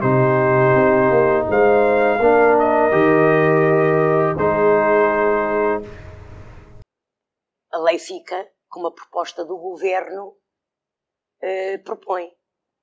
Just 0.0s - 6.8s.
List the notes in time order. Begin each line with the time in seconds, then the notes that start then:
0.00 C3 D#4 G4 C5
0.74 C4
1.10 A#3
1.49 G#3 C5 F5
2.18 A#3 D4 A#4
2.59 D#5
2.91 D#3 G4
4.35 G#3 D#4 G#4 C5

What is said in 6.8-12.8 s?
a lei fica como a proposta do governo eh, propõe,